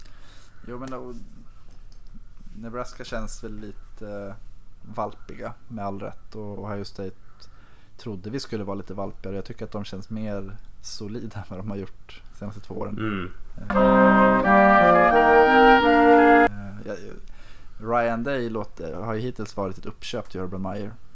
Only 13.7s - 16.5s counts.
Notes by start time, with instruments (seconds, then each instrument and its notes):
13.70 bassoon C3, clarinet G3, oboe D#4, flute C5
14.43 bassoon G3, clarinet A#3, oboe G4, flute D5
14.78 bassoon F3
14.93 oboe G#4
15.10 bassoon D#3, oboe A#4, flute G5
15.45 clarinet C4
15.80 bassoon A#3, clarinet D4, flute F5
16.16 oboe G#4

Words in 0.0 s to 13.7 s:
Jo men då, Nebraska känns väl lite eh, valpiga med all rätt och Ohio State trodde vi skulle vara lite valpigare. Jag tycker att de känns mer solida än vad de har gjort de senaste två åren. Mm.